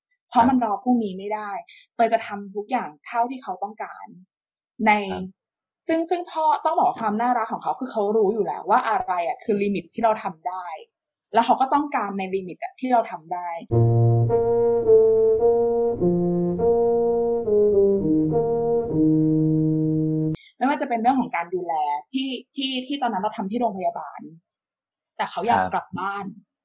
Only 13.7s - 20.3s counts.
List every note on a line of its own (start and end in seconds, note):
13.70 14.28 A#2
14.29 14.85 A#3
14.85 15.39 A3
15.39 15.97 A#3
16.00 16.58 F3
16.58 17.45 A#3
17.45 17.72 G#3
17.72 18.00 G3
18.00 18.29 D#3
18.32 18.89 A#3
18.89 20.34 D#3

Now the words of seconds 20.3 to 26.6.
ไม่ว่าจะเป็นเรื่องของการดูแลที่ที่ที่ตอนนั้นเราทำที่โรงพยาบาลแต่เขาอยากครับกลับบ้าน